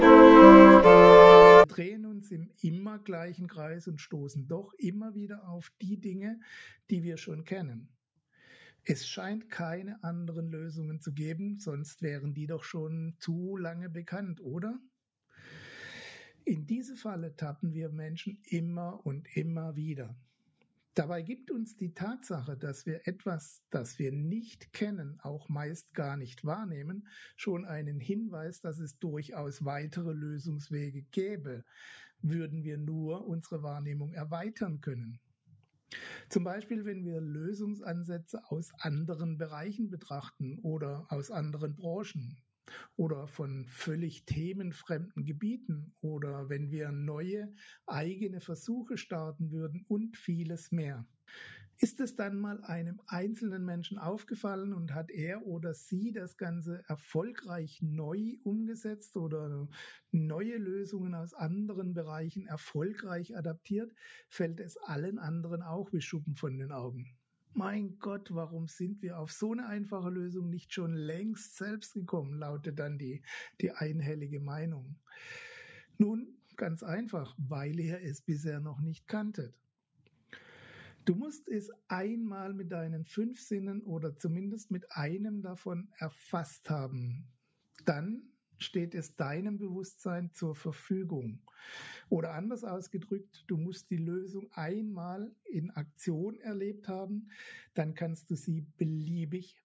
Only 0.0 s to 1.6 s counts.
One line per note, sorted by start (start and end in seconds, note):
0.00 0.40 A3
0.00 0.83 C4
0.00 0.83 E4
0.00 0.82 C5
0.40 0.81 G3
0.82 1.64 F3
0.82 1.64 F4
0.82 1.64 A4
0.82 1.64 D5